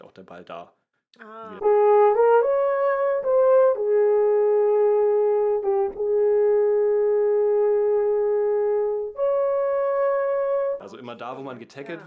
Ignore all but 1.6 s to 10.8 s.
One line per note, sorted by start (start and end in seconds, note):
1.61 2.15 G#4
2.15 2.42 A#4
2.42 3.23 C#5
3.23 3.75 C5
3.75 5.63 G#4
5.63 5.90 G4
5.95 9.15 G#4
9.15 10.77 C#5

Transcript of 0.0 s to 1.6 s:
auch der Ball da. Ah.